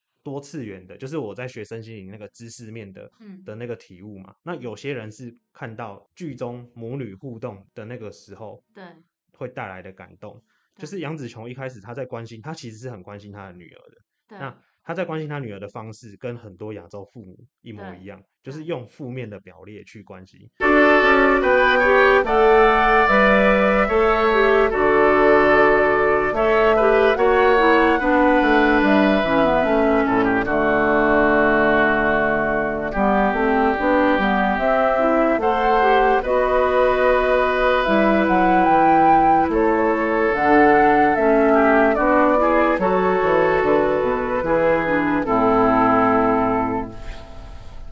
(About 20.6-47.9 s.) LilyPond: <<
  \new Staff \with { instrumentName = "flute" } { \time 4/4 \tempo 4 = 73 d''4 g''4 fis''4 e''4~ | e''4 d''2 e''4 | fis''2 e''4. d''8~ | d''1~ |
d''4 e''4 fis''4 dis''4~ | dis''4 e''8 fis''8 g''4 cis''4 | fis''4 e''4 d''4 cis''4 | b'2 a'2 | }
  \new Staff \with { instrumentName = "oboe" } { \time 4/4 a'4 b'8 cis''8 d''2 | cis''4 a'2 cis''8 b'8 | cis''4 b'2~ b'8 a'16 g'16 | fis'2. g'4~ |
g'2 c''4 b'4~ | b'2. a'4~ | a'4. g'8 fis'8 gis'8 a'4~ | a'4 gis'4 e'2 | }
  \new Staff \with { instrumentName = "clarinet" } { \time 4/4 fis'4. g'8 a'4 b'4 | a'8 g'8 fis'2 a'8 g'8 | fis'8 e'8 d'4. cis'16 b16 cis'4 | a2. b8 c'8 |
d'8 b8 c'8 e'8 a'8 g'8 fis'4~ | fis'4 e'2. | d'4 cis'4 d'8 e'8 fis'4~ | fis'4 e'8 d'8 c'2 | }
  \new Staff \with { instrumentName = "bassoon" } { \time 4/4 d'8 cis'8 b4 a4 g4 | a4 d2 a4 | ais4 b8 a8 g8 e8 a8 a,8 | d2. g8 a8 |
b8 g8 c'4 a4 b4~ | b4 g8 fis8 e4 a4 | d4 a4 b4 fis8 e8 | d8 b,8 e4 a,2 | }
>>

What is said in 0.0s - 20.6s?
多次元的，就是我在学生心理那个知识面的嗯的那个体悟嘛。那有些人是看到剧中母女互动的那个时候对会带来的感动，对就是杨紫琼一开始她在关心，她其实是很关心她的女儿的。对，那她在关心她女儿的方式跟很多亚洲父母一模一样，就是用负面的表列去关心，